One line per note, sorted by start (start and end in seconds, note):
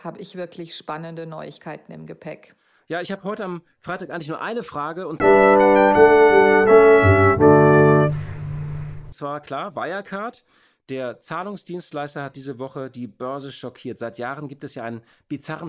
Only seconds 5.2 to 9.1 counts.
5.20 5.94 G3
5.20 6.65 D4
5.20 5.94 B4
5.20 5.56 E5
5.59 5.75 F#5
5.75 5.93 G5
5.94 6.30 A3
5.94 7.02 A4
5.94 6.66 F#5
6.30 6.66 G3
6.66 7.02 A3
6.66 7.36 C#4
6.66 7.38 E5
7.02 7.36 G2
7.02 7.37 G4
7.36 8.09 D3
7.36 8.09 A3
7.36 8.09 F#4
7.36 8.13 D5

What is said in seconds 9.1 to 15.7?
zwar klar, Wirecard. Der Zahlungsdienstleister hat diese Woche die Börse schockiert. Seit Jahren gibt es ja einen bizarren